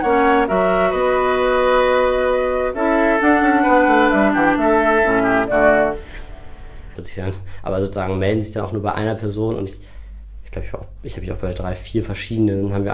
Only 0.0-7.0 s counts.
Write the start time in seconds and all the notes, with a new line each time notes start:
0.00 A#3 C#4 C#5 F#5
0.47 F#3 F#4 A#4 E5
0.89 B3 B4 D#5
2.73 C#4 E4 A4 E5
3.19 D4 F#5
3.41 C#4
3.62 B3 B4
3.86 A3
4.09 G3 E5
4.33 E3 G4 F#5
4.45 G5
4.57 A3 A4 E5
5.03 A2 C#4
5.22 G4
5.46 D3 A3 F#4 D5